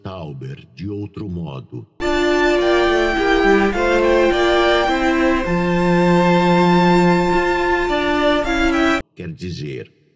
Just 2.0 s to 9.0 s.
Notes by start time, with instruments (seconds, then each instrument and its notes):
2.00 cello D4, viola F4, violin D5 A5
2.58 cello A#3, violin G5
2.87 cello A3
3.13 cello A#3, viola E4, violin G4
3.43 cello G3
3.72 cello A3, viola F4, violin C5 F5
4.03 violin G5
4.31 cello A#3, violin D5
4.87 cello C4, viola E4, violin C5
5.45 cello F3, viola F4, violin A5
7.33 cello F4
7.88 cello D4, violin D5
8.43 cello C#4, viola E4, violin F5
8.72 violin E5 G5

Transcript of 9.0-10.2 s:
Quer dizer,